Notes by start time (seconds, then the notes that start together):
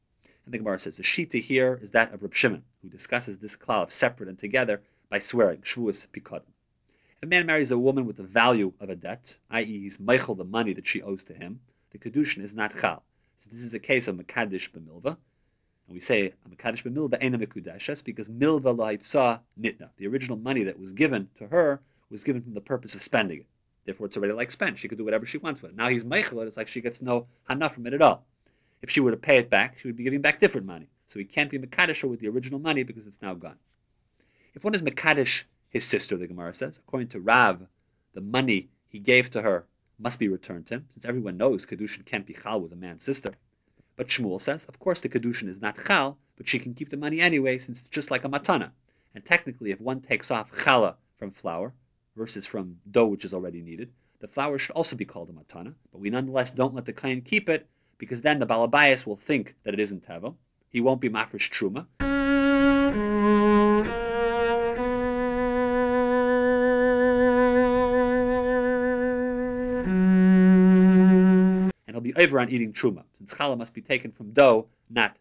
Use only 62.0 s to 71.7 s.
62.00 C#4
62.92 G#3
63.87 A#3
64.77 B3
69.85 F#3